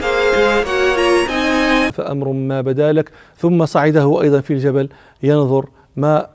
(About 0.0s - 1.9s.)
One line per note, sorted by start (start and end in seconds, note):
0.00 0.32 A#3
0.00 0.63 G#4
0.00 0.64 C5
0.00 0.64 F5
0.35 0.62 G#3
0.62 1.25 A#3
0.62 0.95 F#4
0.62 1.27 C#5
0.62 0.97 F#5
0.95 1.27 F4
0.95 1.28 A#5
1.27 1.90 C4
1.27 1.90 D#4
1.27 1.90 D#5
1.27 1.90 G#5